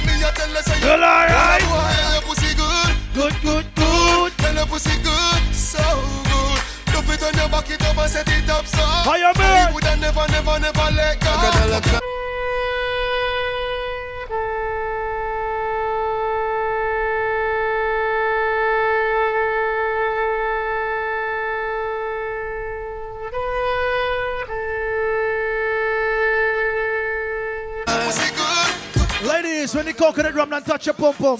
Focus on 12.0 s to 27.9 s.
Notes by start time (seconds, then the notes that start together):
12.00 B4
14.29 A4
23.32 B4
24.47 A4